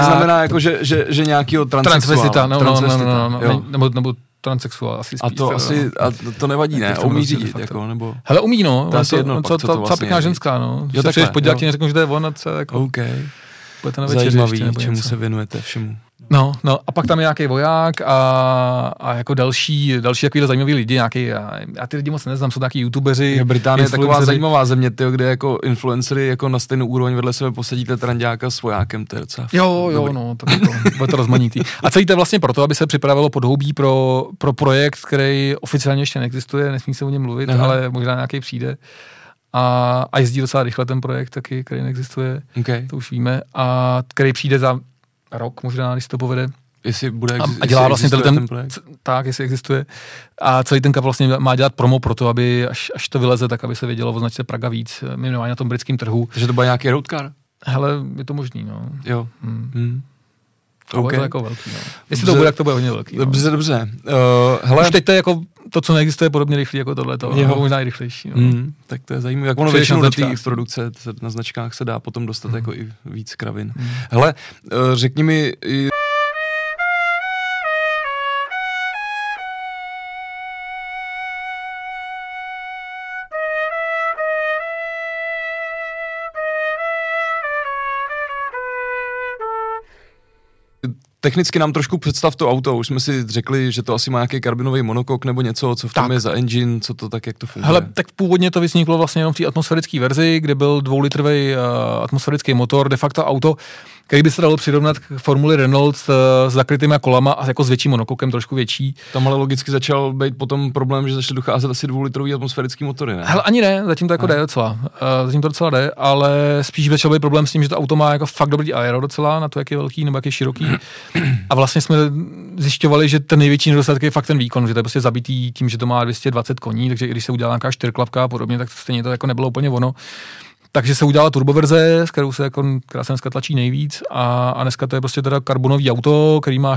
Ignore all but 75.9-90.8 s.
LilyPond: \new Staff \with { instrumentName = "trumpet" } { \time 4/4 \tempo 4 = 138 d''4 dis''4 f''4 fis''4 | dis''4 cis''4 fis''4 gis''4 | fis''1~ | fis''1~ |
fis''4 dis''4 e''4 dis''4 | e''1 | dis''4 e''4. d''8 cis''4 | d''8 cis''8 b'2 a'4 | }